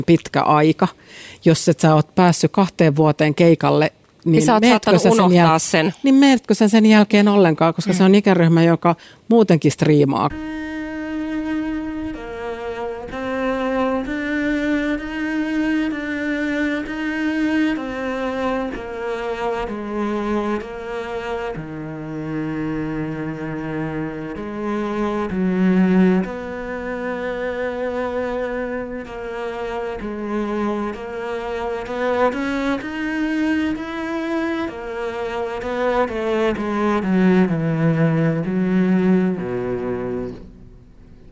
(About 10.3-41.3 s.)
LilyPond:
\new Staff \with { instrumentName = "cello" } { \time 4/4 \tempo 4 = 64 dis'2 ais4 c'4 | d'4 dis'4 d'4 dis'4 | c'4 ais4 gis4 ais4 | dis2. gis4 |
fis4 b2. | ais4 gis4 ais4 b8 cis'8 | dis'4 e'4 ais4 b8 a8 | gis8 fis8 e4 fis4 b,4 | }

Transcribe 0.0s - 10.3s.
pitkä aika, jos et sä oot päässyt kahteen vuoteen keikalle niin, niin sä oot saattanut sen unohtaa jäl- sen. Niin menetkö sen sen jälkeen ollenkaan, koska mm. se on ikäryhmä, joka muutenkin striimaa